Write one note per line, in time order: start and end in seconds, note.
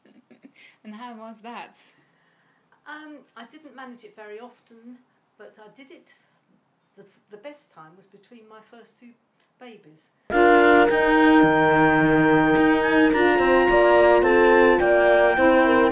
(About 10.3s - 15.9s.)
10.30 10.88 D4
10.30 10.86 F4
10.30 13.36 A#4
10.30 10.86 F5
10.89 13.11 D#4
10.89 11.43 D#4
10.89 12.82 G5
11.43 12.55 D#3
12.56 13.12 D#4
12.82 13.10 G#5
13.11 13.39 D4
13.11 15.34 F4
13.11 14.23 A#5
13.36 13.67 C4
13.36 13.64 C5
13.69 14.22 A#3
13.69 14.22 D5
14.22 14.78 C4
14.22 14.78 A4
14.22 14.79 A5
14.79 15.37 A#3
14.79 15.35 D5
14.79 15.91 G5
15.34 15.91 C4
15.34 15.90 E4
15.34 15.64 C5
15.65 15.91 A#4